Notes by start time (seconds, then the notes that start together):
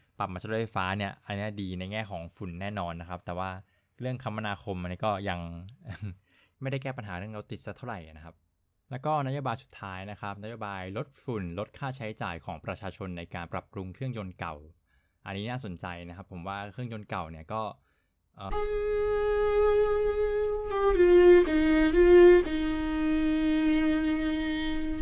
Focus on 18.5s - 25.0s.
18.51 G#4
20.70 G4
20.95 F4
21.46 D#4
21.93 F4
22.45 D#4